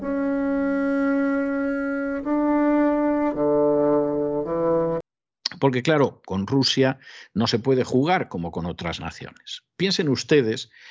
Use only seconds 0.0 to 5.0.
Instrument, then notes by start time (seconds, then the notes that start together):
bassoon
0.00 C#4
2.23 D4
3.34 D3
4.44 E3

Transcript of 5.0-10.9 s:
Porque claro, con Rusia no se puede jugar como con otras naciones. Piensen ustedes